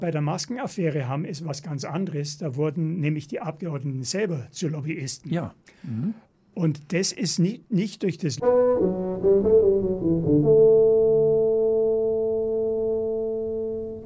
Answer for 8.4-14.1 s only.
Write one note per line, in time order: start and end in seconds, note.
8.42 8.80 B3
8.80 9.20 F#3
9.22 9.42 G3
9.43 9.61 A3
9.61 9.81 G3
9.81 10.01 F#3
10.01 10.21 E3
10.25 10.43 D3
10.43 14.06 A3